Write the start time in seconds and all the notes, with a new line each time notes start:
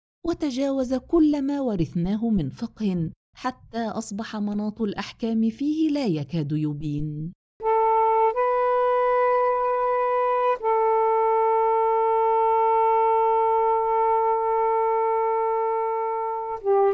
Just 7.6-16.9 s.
7.60 A4
8.33 B4
10.59 A4
16.60 G4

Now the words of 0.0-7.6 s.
وتجاوز كل ما ورثناه من فقه حتى أصبح مناط الأحكام فيه لا يكاد يبين.